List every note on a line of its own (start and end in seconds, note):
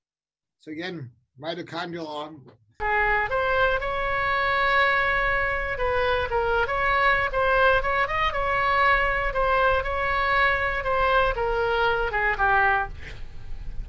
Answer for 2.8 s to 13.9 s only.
2.80 3.30 G#4
3.30 3.80 C5
3.80 5.77 C#5
5.77 6.28 B4
6.30 6.66 A#4
6.66 7.29 C#5
7.32 7.82 C5
7.82 8.07 C#5
8.07 8.32 D#5
8.32 9.33 C#5
9.33 9.83 C5
9.83 10.83 C#5
10.83 11.34 C5
11.35 12.11 A#4
12.11 12.36 G#4
12.38 12.88 G4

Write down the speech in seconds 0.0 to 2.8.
So again, mitochondrial um,